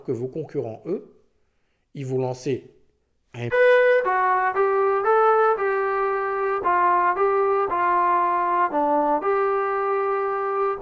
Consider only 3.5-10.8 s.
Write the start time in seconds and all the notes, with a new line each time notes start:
3.51 B4
4.04 F#4
4.55 G4
5.04 A4
5.57 G4
6.64 F4
7.16 G4
7.70 F4
8.71 D4
9.21 G4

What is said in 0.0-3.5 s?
que vos concurrents, eux, ils vont lancer un